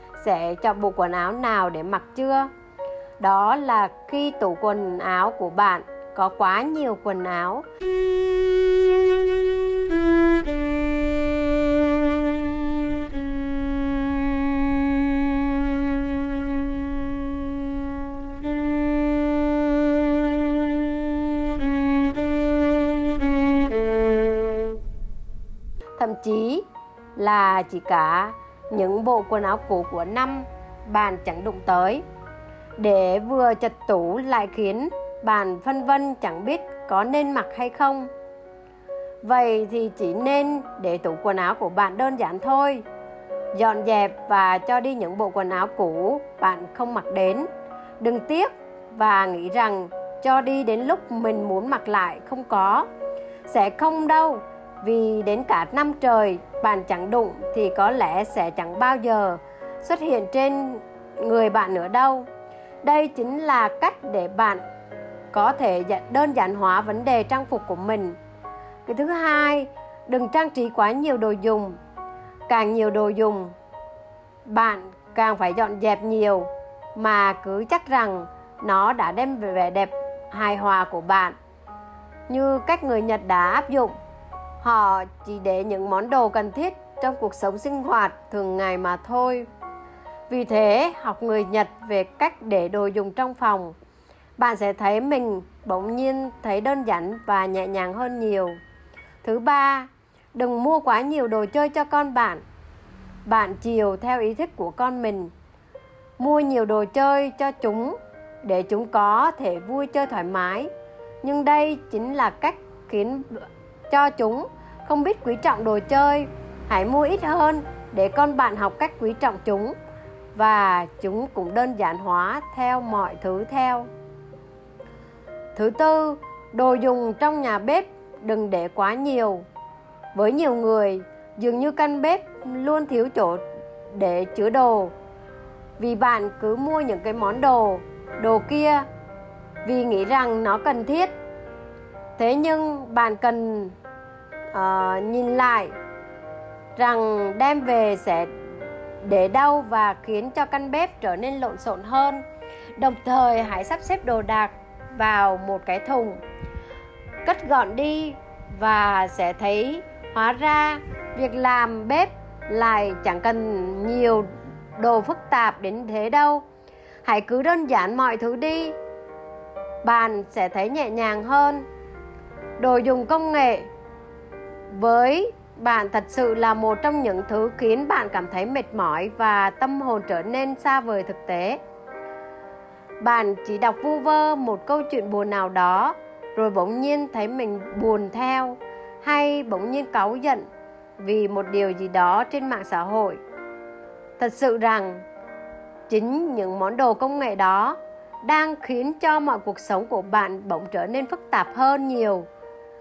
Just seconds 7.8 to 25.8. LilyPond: \new Staff \with { instrumentName = "viola" } { \time 4/4 \tempo 4 = 113 fis'1 | e'4 d'2.~ | d'2 cis'2~ | cis'1~ |
cis'1 | d'1~ | d'2 cis'4 d'4~ | d'4 cis'4 a2 | }